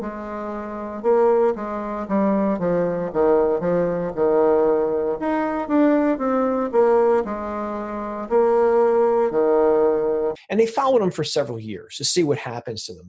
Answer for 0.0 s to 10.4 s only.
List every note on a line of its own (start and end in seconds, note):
0.00 1.02 G#3
1.02 1.54 A#3
1.55 2.07 G#3
2.07 2.59 G3
2.59 3.10 F3
3.13 3.60 D#3
3.60 4.11 F3
4.15 5.18 D#3
5.19 5.68 D#4
5.68 6.18 D4
6.18 6.70 C4
6.72 7.24 A#3
7.25 8.28 G#3
8.29 9.31 A#3
9.31 10.34 D#3